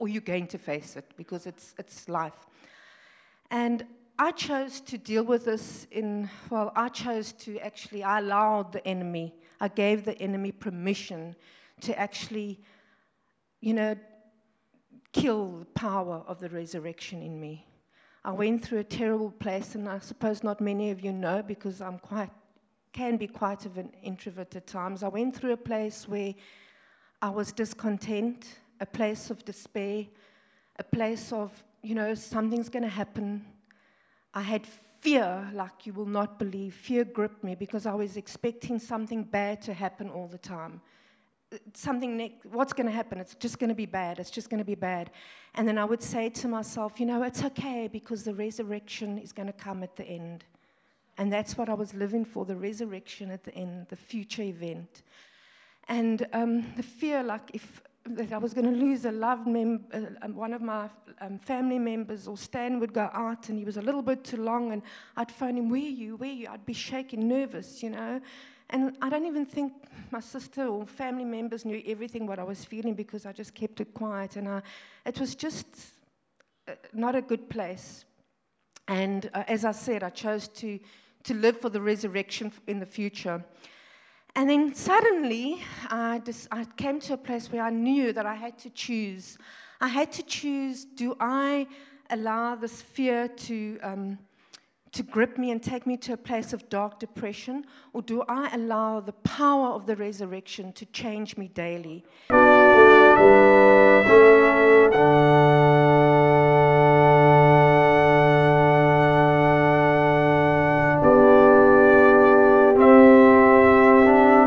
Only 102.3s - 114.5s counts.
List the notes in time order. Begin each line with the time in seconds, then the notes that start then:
102.30 B3 D4 F#4 D5
102.73 A3
103.16 G3 B4 E5
104.06 A3 C#4 A4
104.91 D3 D4 F#5
111.01 B3 G4 D5
112.75 C4 E5
114.05 D4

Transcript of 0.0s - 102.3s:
or you're going to face it because it's, it's life. And I chose to deal with this in, well, I chose to actually, I allowed the enemy, I gave the enemy permission to actually, you know, kill the power of the resurrection in me. I went through a terrible place, and I suppose not many of you know because I'm quite can be quite of an introvert at times. I went through a place where I was discontent, a place of despair, a place of, you know, something's going to happen. I had fear, like you will not believe. Fear gripped me because I was expecting something bad to happen all the time. Something, what's going to happen? It's just going to be bad. It's just going to be bad. And then I would say to myself, you know, it's okay because the resurrection is going to come at the end And that's what I was living for the resurrection at the end, the future event. And um, the fear, like if that I was going to lose a loved mem- uh, um, one of my um, family members, or Stan would go out and he was a little bit too long, and I'd phone him, Where you? Where you? I'd be shaking, nervous, you know. And I don't even think my sister or family members knew everything what I was feeling because I just kept it quiet. And I, it was just uh, not a good place. And uh, as I said, I chose to, to live for the resurrection in the future. And then suddenly, I, just, I came to a place where I knew that I had to choose. I had to choose do I allow this fear to, um, to grip me and take me to a place of dark depression, or do I allow the power of the resurrection to change me daily?